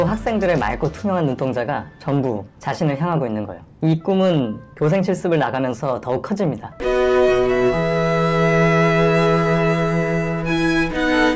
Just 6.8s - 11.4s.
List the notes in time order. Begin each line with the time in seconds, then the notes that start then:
6.80 B3 F#4 B4 D#5
7.28 B2
7.49 E5
7.72 E3 G#4
10.44 E4 G#5
10.91 B3 D#4 F#5
11.10 A4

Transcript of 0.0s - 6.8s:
학생들의 맑고 투명한 눈동자가 전부 자신을 향하고 있는 거예요. 이 꿈은 교생 실습을 나가면서 더욱 커집니다.